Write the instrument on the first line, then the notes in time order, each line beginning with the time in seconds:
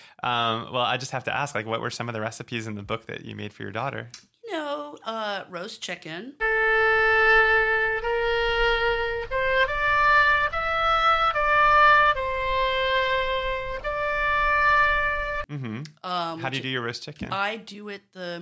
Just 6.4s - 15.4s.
oboe
6.40 A4
8.02 A#4
9.30 C5
9.67 D5
10.51 E5
11.34 D5
12.15 C5
13.83 D5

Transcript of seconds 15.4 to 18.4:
hmm Um, How do you do your roast chicken? I do it the